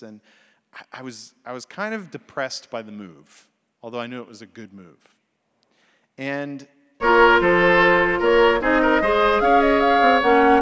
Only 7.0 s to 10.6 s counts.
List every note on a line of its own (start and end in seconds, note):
7.00 7.40 A#3
7.00 8.61 F4
7.00 7.41 A#4
7.00 7.39 C#5
7.40 8.20 F3
7.40 8.19 A4
7.40 8.21 C5
8.19 8.60 A#3
8.19 8.59 A#4
8.19 8.62 C#5
8.60 9.01 C4
8.60 9.01 D#4
8.60 8.81 G#4
8.60 9.40 D#5
8.81 9.01 A#4
9.01 9.41 G#3
9.01 10.23 G#4
9.01 9.42 C5
9.40 10.01 C#4
9.40 10.61 C#5
9.40 9.60 F5
9.61 9.80 D#5
9.80 10.20 F5
10.01 10.21 C4
10.21 10.61 A#3
10.21 10.61 C#4
10.21 10.61 F#5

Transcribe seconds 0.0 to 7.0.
And I was, I was kind of depressed by the move, although I knew it was a good move. And